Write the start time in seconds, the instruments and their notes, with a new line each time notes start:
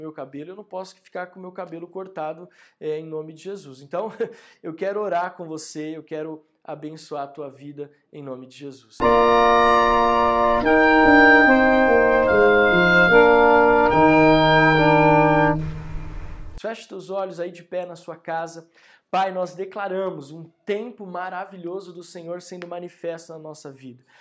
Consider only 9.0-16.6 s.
9.00 tuba A#3, trombone F4, saxophone D5, oboe A#5
10.61 tuba D#4, trombone D#4, saxophone A#4, oboe G5
11.04 tuba D4
11.46 tuba C4, saxophone C5
11.86 tuba A#3
12.27 tuba G#3, oboe F5
12.71 tuba F3
13.08 tuba A#3, trombone D4, saxophone A#4
13.90 tuba D#3, trombone D#4, oboe G5
14.76 trombone D4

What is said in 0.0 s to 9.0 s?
meu cabelo, eu não posso ficar com o meu cabelo cortado é, em nome de Jesus. Então eu quero orar com você, eu quero abençoar a tua vida em nome de Jesus.